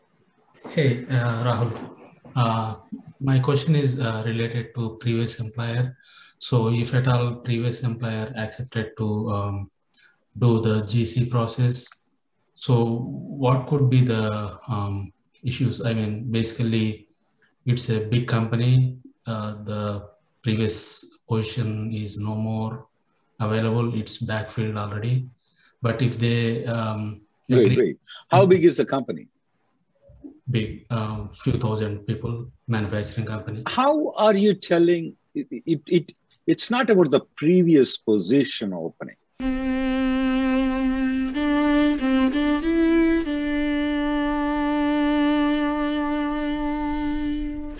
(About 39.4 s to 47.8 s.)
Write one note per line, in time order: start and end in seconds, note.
39.40 41.34 C4
41.34 41.98 D4
41.99 42.31 C4
42.32 42.62 D4
42.62 43.25 E4
43.25 47.76 D4